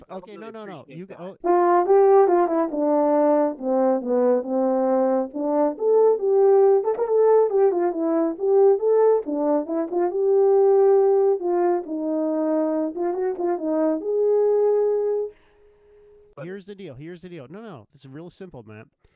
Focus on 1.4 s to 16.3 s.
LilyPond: \new Staff \with { instrumentName = "horn" } { \time 4/4 \tempo 4 = 138 f'4 g'4 f'8 e'8 d'4~ | d'4 c'4 b4 c'4~ | c'4 d'4 a'4 g'4~ | g'8 a'16 ais'16 a'4 g'8 f'8 e'4 |
g'4 a'4 d'4 e'8 f'8 | g'2. f'4 | dis'2~ dis'8 f'8 fis'8 f'8 | dis'4 gis'2. | }